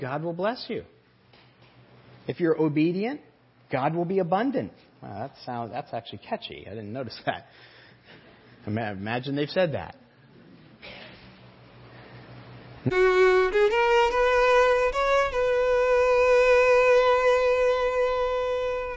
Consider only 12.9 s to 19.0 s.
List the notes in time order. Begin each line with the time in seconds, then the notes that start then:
12.90 F#4
13.52 G#4
13.70 A#4
14.11 B4
14.92 C#5
15.31 B4